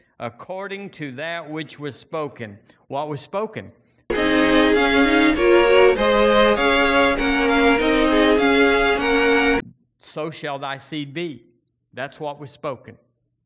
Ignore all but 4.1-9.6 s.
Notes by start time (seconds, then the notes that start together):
4.10 C4 G#4 D#5
4.17 D#4
4.73 C#4 F5
5.04 D#4
5.35 A#3 F4 A#4 C#5
5.65 F#4
5.95 G#3 G#4 C5 D#5
6.55 C#4 C#5 F5
7.16 A#3 C#4 A#4 F#5
7.49 F5
7.77 C4 D#4 D#5
8.10 G#4
8.37 C#4 F5
8.97 A#3 A#4 F#5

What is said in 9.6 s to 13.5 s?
So shall thy seed be. That's what was spoken.